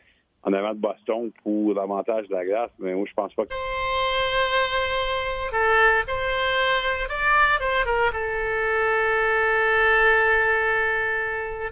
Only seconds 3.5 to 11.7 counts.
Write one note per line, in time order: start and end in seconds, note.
3.50 5.51 C5
5.51 6.03 A4
6.07 7.08 C5
7.08 7.60 D5
7.60 7.85 C5
7.85 8.11 A#4
8.12 11.71 A4